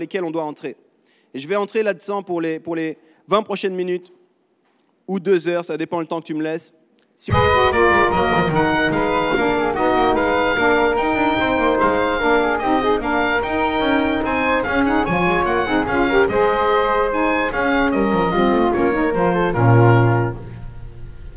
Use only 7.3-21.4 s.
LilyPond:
<<
  \new Staff \with { instrumentName = "oboe" } { \time 4/4 \tempo 4 = 147 dis''4 d''4 dis''4 fis''4 | f''2 dis''4 f''4~ | f''4 g''2 f''4~ | f''4 dis''4 f''4 g''4~ |
g''4 gis''4 f''8 fis''8 gis''4 | fis''4 f''4 dis''2 | gis''4 f''4 dis''2 | cis''4 c''4 ais'2 | }
  \new Staff \with { instrumentName = "flute" } { \time 4/4 b'4 ais'2. | b'4 ais'8 gis'8 fis'4 b'4 | ais'2 c''2 | ais'8 gis'8 g'8 dis'8 ais'2~ |
ais'4 c''4 gis'4 cis''4~ | cis''8 gis'4 ais'8 c''2~ | c''4 gis'4 ais'4 f'4~ | f'8 ais'4 a'8 f'2 | }
  \new Staff \with { instrumentName = "saxophone" } { \time 4/4 gis'8 fis'8 f'4 ais4 dis'4~ | dis'4 d'4 dis'2 | d'4 dis'2. | d'4 dis'8 gis'8 d'4 dis'4~ |
dis'2 cis'8 dis'8 f'4~ | f'8 dis'8 f'8 g'8 gis'2 | dis'4 cis'2 c'4 | cis'8 dis'8 f'4 cis'2 | }
  \new Staff \with { instrumentName = "double bass" } { \time 4/4 gis4 ais8 gis8 fis8 f8 dis4 | gis4 ais4 b8 ais8 gis4 | ais4 dis'8 d'8 c'8 ais8 gis4 | ais4 c'4 ais4 dis'4 |
cis'4 c'4 cis'4 f8 gis8 | ais8 c'8 cis'4 gis2~ | gis4 cis'4 g8 f8 g8 a8 | ais4 f4 ais,2 | }
>>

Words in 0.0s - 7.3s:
lesquelles on doit entrer. Et je vais entrer là-dedans pour les, pour les 20 prochaines minutes ou deux heures, ça dépend le temps que tu me laisses. Si